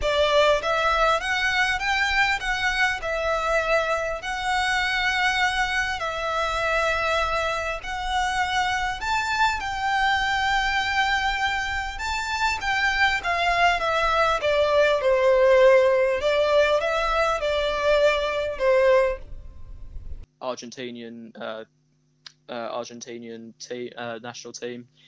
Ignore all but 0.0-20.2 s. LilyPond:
\new Staff \with { instrumentName = "violin" } { \time 4/4 \tempo 4 = 100 d''4 e''4 fis''4 g''4 | fis''4 e''2 fis''4~ | fis''2 e''2~ | e''4 fis''2 a''4 |
g''1 | a''4 g''4 f''4 e''4 | d''4 c''2 d''4 | e''4 d''2 c''4 | }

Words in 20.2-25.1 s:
Argentinian uh, uh, Argentinian team, uh, national team.